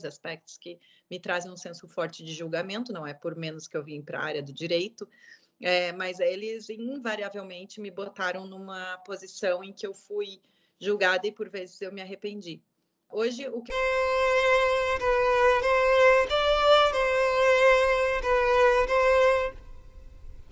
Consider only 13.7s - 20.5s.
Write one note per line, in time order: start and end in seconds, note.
13.70 14.99 C5
14.99 15.62 B4
15.62 16.26 C5
16.29 16.92 D5
16.92 18.21 C5
18.22 18.86 B4
18.87 19.52 C5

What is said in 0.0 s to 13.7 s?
aspectos que me trazem um senso forte de julgamento, não é por menos que eu vim para a área do direito, é, mas eles invariavelmente me botaram numa posição em que eu fui julgada e por vezes eu me arrependi. Hoje, o que